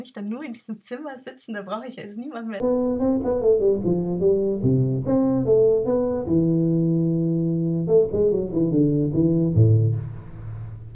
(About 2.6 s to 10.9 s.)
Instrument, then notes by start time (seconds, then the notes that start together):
tuba
2.60 B3
2.99 C4
3.23 B3
3.41 A3
3.59 G3
3.84 F3
4.20 G3
4.62 C3
5.05 C4
5.45 A3
5.85 B3
6.26 E3
7.87 A3
8.12 G#3
8.31 F#3
8.52 E3
8.71 D3
9.13 E3
9.54 A2